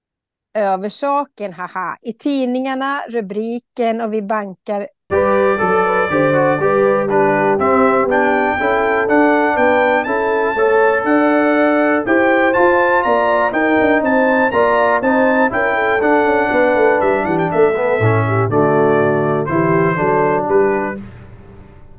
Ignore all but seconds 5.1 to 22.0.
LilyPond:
<<
  \new Staff \with { instrumentName = "trumpet" } { \time 4/4 \tempo 4 = 121 d''1 | b'4 e''4 g''2 | fis''4 g''4 a''2 | fis''2 g''4 a''4 |
ais''4 g''4 a''4 ais''4 | a''4 g''4 fis''2 | e''8 fis''16 g''16 e''2 d''4~ | d''4 c''2 b'4 | }
  \new Staff \with { instrumentName = "horn" } { \time 4/4 b'4 a'8 b'8 c''4 b'4 | g'2. a'4~ | a'4 b'4 a'4 cis''4 | d''2 c''2 |
d''4 ais'4 c''4 d''4 | c''4 ais'8 a'4. b'4~ | b'8 g'8 a'4. g'8 fis'4~ | fis'4 g'4 a'4 g'4 | }
  \new Staff \with { instrumentName = "trombone" } { \time 4/4 g'4 a'4 g'8 fis'8 g'4 | d'4 c'4 d'4 e'4 | d'2 e'4 a'4~ | a'2 g'4 f'4~ |
f'4 dis'2 f'4 | dis'4 e'4 d'2~ | d'4. b8 cis'4 a4~ | a4 e'4 d'2 | }
  \new Staff \with { instrumentName = "tuba" } { \time 4/4 g4 fis4 d4 g4~ | g4 c'4 b4 cis'4 | d'4 b4 cis'4 a4 | d'2 e'4 f'4 |
ais4 dis'8 d'8 c'4 ais4 | c'4 cis'4 d'8 cis'8 b8 a8 | g8 e8 a4 a,4 d4~ | d4 e4 fis4 g4 | }
>>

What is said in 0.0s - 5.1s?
över saken, haha. I tidningarna, rubriken och vi bankar